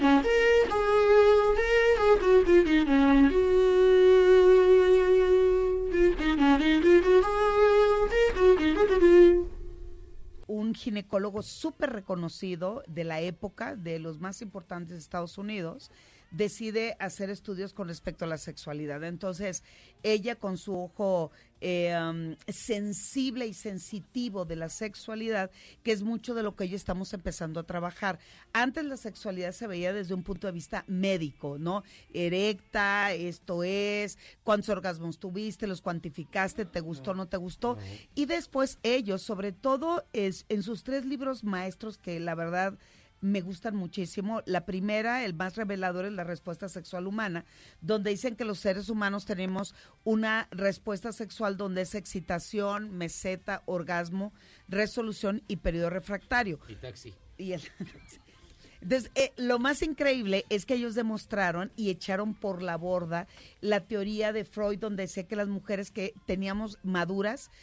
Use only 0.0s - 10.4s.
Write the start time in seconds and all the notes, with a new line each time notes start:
0.00 C#4
0.24 A#4
0.70 G#4
1.57 A#4
1.97 G#4
2.21 F#4
2.46 F4
2.65 D#4
2.86 C#4
3.30 F#4
5.91 F4
6.19 D#4
6.37 C#4
6.59 D#4
6.82 F4
7.02 F#4
7.22 G#4
8.11 A#4
8.35 F#4
8.58 D#4
8.76 G#4
8.89 F#4
9.00 F4